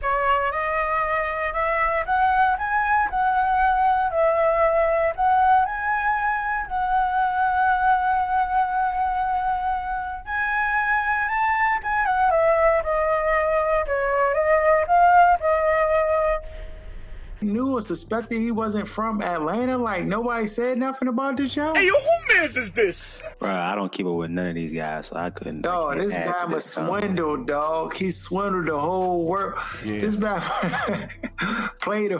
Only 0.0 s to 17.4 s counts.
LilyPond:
\new Staff \with { instrumentName = "flute" } { \time 4/4 \tempo 4 = 117 cis''4 dis''2 e''4 | fis''4 gis''4 fis''2 | e''2 fis''4 gis''4~ | gis''4 fis''2.~ |
fis''1 | gis''2 a''4 gis''8 fis''8 | e''4 dis''2 cis''4 | dis''4 f''4 dis''2 | }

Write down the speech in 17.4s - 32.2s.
knew or suspected he wasn't from Atlanta. Like nobody said nothing about the show. hey, yo, who mans is this? Bro, I don't keep up with none of these guys, so I couldn't. I Dog, can't this add to guy was swindled, dog. He swindled the whole world. Yeah. This guy played a